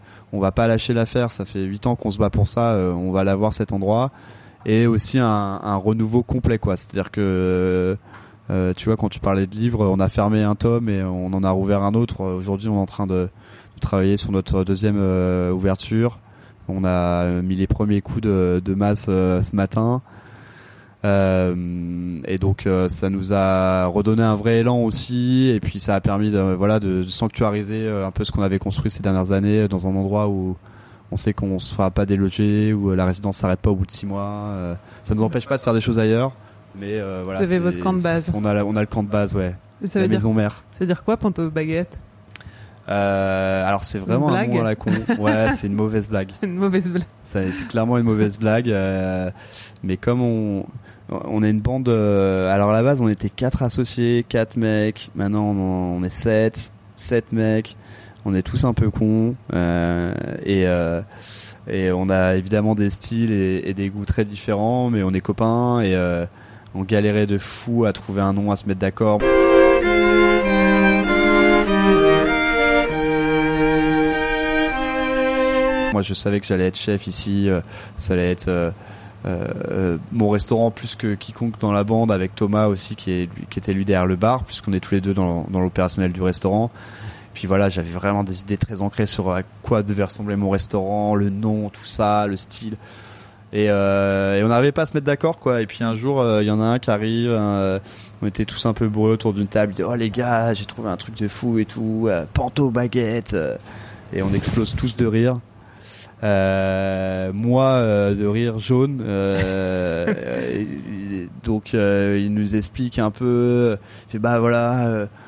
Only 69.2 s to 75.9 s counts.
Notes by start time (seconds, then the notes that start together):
69.20 A#3 E4 G4 C5
69.80 G#3 F4 C5 F5
70.41 G3 D#4 G5
71.03 G#3 D4 F4 F5
71.65 G3 D#4 G4 D#5
71.96 D#3
72.25 A#3 A#4 F5
72.57 D4
72.89 D#3 D#4 G5
74.11 D#4
74.71 C4 C5
75.66 A5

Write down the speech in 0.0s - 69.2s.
on va pas lâcher l'affaire ça fait huit ans qu'on se bat pour ça on va l'avoir cet endroit et aussi un, renouveau complet quoi c'est à dire que euh, tu vois, quand tu parlais de livres, on a fermé un tome et on en a rouvert un autre. Aujourd'hui, on est en train de, travailler sur notre deuxième euh, ouverture. On a mis les premiers coups de, masse euh, ce matin. Et donc ça nous a redonné un vrai élan aussi et puis ça a permis de voilà de, sanctuariser un peu ce qu'on avait construit ces dernières années dans un endroit où on sait qu'on se fera pas déloger où la résidence s'arrête pas au bout de six mois ça nous empêche pas de faire des choses ailleurs mais euh, voilà. Vous avez votre camp de base. On a, on a le camp de base, ouais. ça la maison mère. Ça veut dire quoi, Panto Baguette? Euh, alors c'est vraiment un mot à la con. Ouais, c'est une mauvaise blague. une mauvaise blague. C'est clairement une mauvaise blague. Euh, mais comme on on est une bande. Euh, alors à la base on était quatre associés, quatre mecs. Maintenant on, est sept, sept mecs. On est tous un peu cons euh, et euh, et on a évidemment des styles et, des goûts très différents, mais on est copains et on galérait de fou à trouver un nom, à se mettre d'accord.